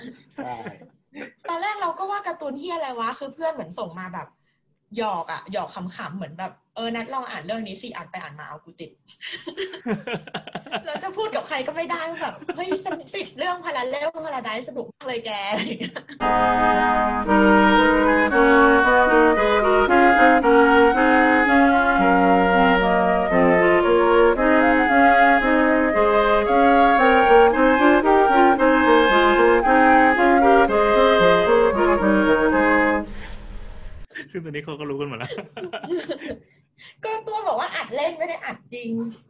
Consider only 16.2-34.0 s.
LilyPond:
<<
  \new Staff \with { instrumentName = "flute" } { \time 4/4 \tempo 4 = 114 gis'2 ais'4 b'4 | cis''4 dis''2 f''4 | fis''2 f''2~ | f''8 dis''2 cis''4 dis''8 |
f''16 fis''16 f''4 dis''2 f''8~ | f''8 g''4 gis''4 g''4 gis''8~ | gis''4. g''4 f''4 dis''8~ | dis''4 cis''2 c''4 | }
  \new Staff \with { instrumentName = "oboe" } { \time 4/4 dis'2 ais'4. gis'8 | fis'2 b'8 ais'8 gis'4 | ais'4 gis'4. f'8 ais'4~ | ais'4. a'4 ais'4 gis'8~ |
gis'2~ gis'8 c''4 cis''8~ | cis''4. c''4 ais'4 c''8~ | c''4. gis'4. ais'8 c''8~ | c''4. ais'16 gis'16 ais'4 gis'4 | }
  \new Staff \with { instrumentName = "clarinet" } { \time 4/4 b2 dis'2 | cis'4 b8 dis'8 gis'8 fis'8 f'8 dis'8 | cis'4 dis'4 cis'2 | c'8 ais4 c'8 f'4. dis'8~ |
dis'8 cis'4 dis'4 gis'4.~ | gis'8 ais'4 dis'8 f'8 g'8 f'8 dis'8~ | dis'8 f'4 dis'4 f'8 g'8 gis'8~ | gis'4. f'8 dis'2 | }
  \new Staff \with { instrumentName = "bassoon" } { \time 4/4 gis,4 gis4 g4 gis4 | ais4 b8 ais8 gis4 cis'8 c'8 | ais4 c'4 cis'4 fis4~ | fis4. f4 ais4 c'8~ |
c'8 cis'4 c'4 gis4 cis'8~ | cis'8 c'8 ais8 c'8 d'8 dis'8 cis'8 c'8 | ais8 gis8 ais8 c'4 cis'4 gis8 | c'8 f8 ais8 gis8 g8 dis8 gis4 | }
>>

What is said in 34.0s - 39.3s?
ซึ่งตอนนี้เขาก็รู้กันหมดแล้วก็ตัวบอกว่าอัดเล่นไม่ได้อัดจริง